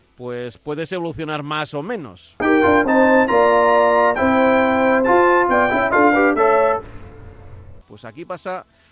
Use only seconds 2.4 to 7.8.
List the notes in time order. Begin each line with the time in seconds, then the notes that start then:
2.40 D#4 G4 A#4 G5
2.62 D4 F4
2.84 C4 D#4 C5 A5
3.27 A#3 F4 D5 A#5
4.15 C4 E4 C5 G5
5.03 F4 A5
5.48 B3 D5 G5
5.69 C#4 E4 E5
5.91 D4 F4 A4 F5
6.12 G4 B4
6.35 A3 A4 C#5 E5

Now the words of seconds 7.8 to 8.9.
Pues aquí pasa